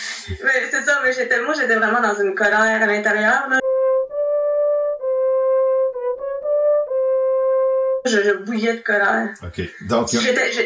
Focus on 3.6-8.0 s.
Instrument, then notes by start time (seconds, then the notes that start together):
horn
3.60 C5
4.09 D5
5.00 C5
5.93 B4
6.18 C#5
6.42 D5
6.87 C5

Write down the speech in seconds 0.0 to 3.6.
mais c'est ça, mais j'étais, moi, j'étais vraiment dans une colère à l'intérieur, là.